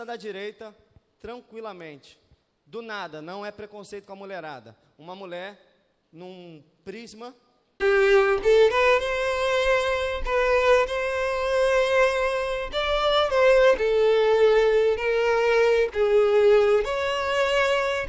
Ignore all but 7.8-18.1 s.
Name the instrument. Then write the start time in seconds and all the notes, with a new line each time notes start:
violin
7.80 G4
8.43 A4
8.70 B4
8.99 C5
10.25 B4
10.86 C5
12.72 D5
13.30 C5
13.78 A4
14.96 A#4
15.93 G#4
16.84 C#5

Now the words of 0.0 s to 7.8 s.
da direita, tranquilamente. Do nada, não é preconceito com a mulherada. Uma mulher num prisma,